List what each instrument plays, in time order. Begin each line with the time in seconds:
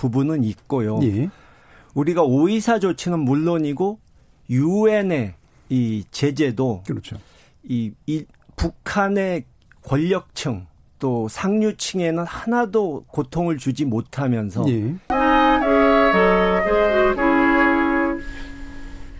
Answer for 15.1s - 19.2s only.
15.10 bassoon C4, clarinet D#4, oboe D#5, flute G#5
15.59 bassoon C#4, clarinet G#4, oboe C#5, flute E5
16.11 bassoon F#3, clarinet A4, flute D#5
16.64 bassoon G#3, clarinet G#4, oboe C5
16.89 clarinet F#4
17.15 bassoon C#4, clarinet E4, oboe G#4, flute C#5